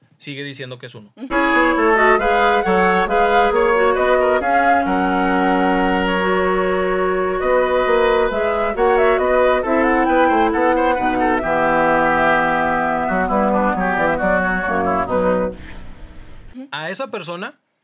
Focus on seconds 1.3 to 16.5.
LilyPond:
<<
  \new Staff \with { instrumentName = "flute" } { \time 4/4 \tempo 4 = 135 cis''4. dis''8 f''4 fis''4 | f''4 cis''4 dis''4 f''4 | fis''2~ fis''8. cis''4~ cis''16~ | cis''4.~ cis''16 dis''2 e''16~ |
e''8. fis''8 e''8 dis''4 e''8 fis''8 g''16~ | g''8. fis''2 e''4~ e''16~ | e''2. b'4 | cis''8 d''16 e''16 d''8 cis''4. b'4 | }
  \new Staff \with { instrumentName = "oboe" } { \time 4/4 gis'4 a'4 b'4 cis''4 | b'4 cis''4 b'8 ais'8 gis'4 | ais'1~ | ais'4.~ ais'16 b'2~ b'16~ |
b'8. cis''4 b'4 a'4 b'16~ | b'16 c''8 a'8 c''8 b'8 a'8 g'4~ g'16~ | g'2~ g'8 fis'8 e'8 d'8 | g'4 fis'4. e'8 dis'4 | }
  \new Staff \with { instrumentName = "clarinet" } { \time 4/4 e'4. fis'8 gis'4 a'4 | gis'4. fis'4. cis'4~ | cis'2. fis'4~ | fis'2.~ fis'8. gis'16~ |
gis'8. fis'2 e'4~ e'16~ | e'4.~ e'16 dis'4 b4~ b16~ | b1~ | b2 ais4 fis4 | }
  \new Staff \with { instrumentName = "bassoon" } { \time 4/4 cis'8 b8 a4 gis4 fis4 | gis4 ais4 b4 cis'4 | fis1~ | fis4.~ fis16 b4 ais4 gis16~ |
gis8. ais4 b4 c'4 b16~ | b16 a8 b4 b,4 e4~ e16~ | e2~ e8 fis8 g4 | fis8 e8 fis4 fis,4 b,4 | }
>>